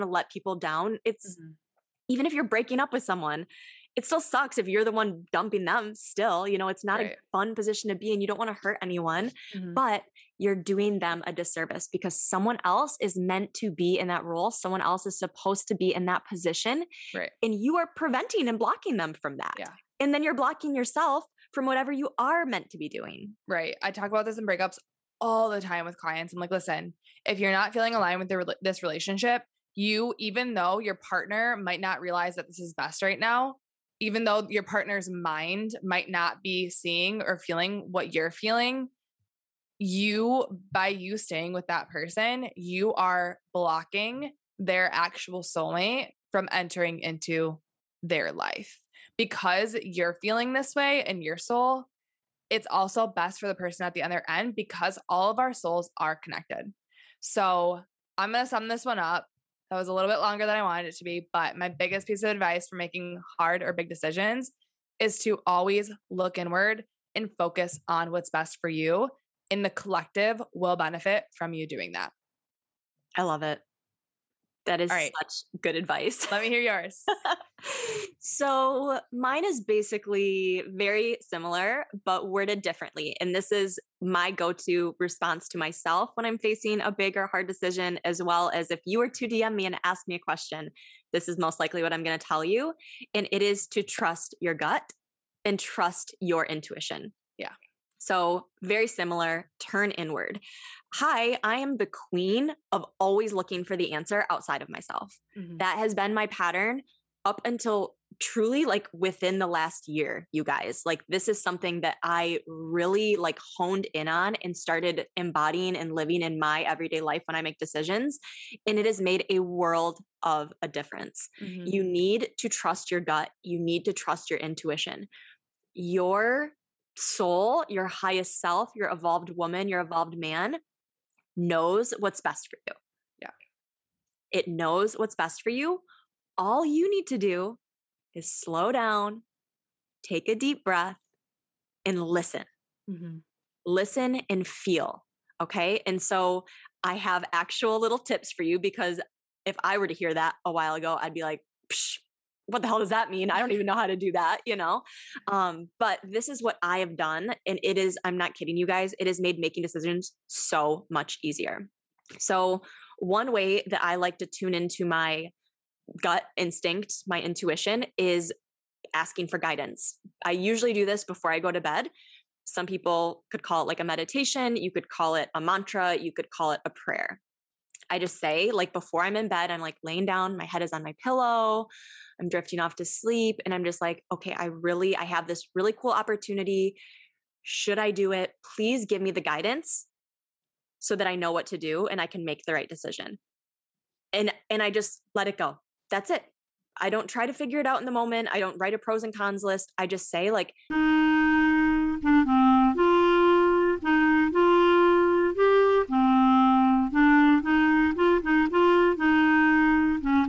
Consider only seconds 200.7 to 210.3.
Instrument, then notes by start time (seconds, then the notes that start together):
clarinet
200.70 D#4
202.02 D4
202.24 C4
202.75 F4
203.82 D#4
204.31 F4
205.34 G4
205.88 C4
206.91 D4
207.42 D#4
207.95 F4
208.22 D#4
208.50 F4
208.96 D#4
210.01 C#4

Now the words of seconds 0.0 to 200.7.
to let people down. It's mm-hmm. even if you're breaking up with someone, it still sucks if you're the one dumping them still you know it's not right. a fun position to be in you don't want to hurt anyone mm-hmm. but you're doing them a disservice because someone else is meant to be in that role someone else is supposed to be in that position right. and you are preventing and blocking them from that yeah. and then you're blocking yourself from whatever you are meant to be doing right i talk about this in breakups all the time with clients i'm like listen if you're not feeling aligned with the, this relationship you even though your partner might not realize that this is best right now even though your partner's mind might not be seeing or feeling what you're feeling, you, by you staying with that person, you are blocking their actual soulmate from entering into their life. Because you're feeling this way in your soul, it's also best for the person at the other end because all of our souls are connected. So I'm going to sum this one up. That was a little bit longer than I wanted it to be. But my biggest piece of advice for making hard or big decisions is to always look inward and focus on what's best for you. And the collective will benefit from you doing that. I love it. That is right. such good advice. Let me hear yours. so, mine is basically very similar, but worded differently. And this is my go to response to myself when I'm facing a big or hard decision, as well as if you were to DM me and ask me a question, this is most likely what I'm going to tell you. And it is to trust your gut and trust your intuition. Yeah. So, very similar, turn inward. Hi, I am the queen of always looking for the answer outside of myself. Mm-hmm. That has been my pattern up until truly like within the last year you guys like this is something that i really like honed in on and started embodying and living in my everyday life when i make decisions and it has made a world of a difference mm-hmm. you need to trust your gut you need to trust your intuition your soul, your highest self, your evolved woman, your evolved man knows what's best for you. Yeah. It knows what's best for you. All you need to do is slow down, take a deep breath and listen. Mm-hmm. Listen and feel. Okay. And so I have actual little tips for you because if I were to hear that a while ago, I'd be like, what the hell does that mean? I don't even know how to do that, you know? Um, but this is what I have done. And it is, I'm not kidding you guys, it has made making decisions so much easier. So, one way that I like to tune into my gut instinct, my intuition, is asking for guidance. I usually do this before I go to bed. Some people could call it like a meditation, you could call it a mantra, you could call it a prayer. I just say, like, before I'm in bed, I'm like laying down, my head is on my pillow, I'm drifting off to sleep, and I'm just like, okay, I really, I have this really cool opportunity. Should I do it? Please give me the guidance so that I know what to do and I can make the right decision. And and I just let it go. That's it. I don't try to figure it out in the moment. I don't write a pros and cons list. I just say like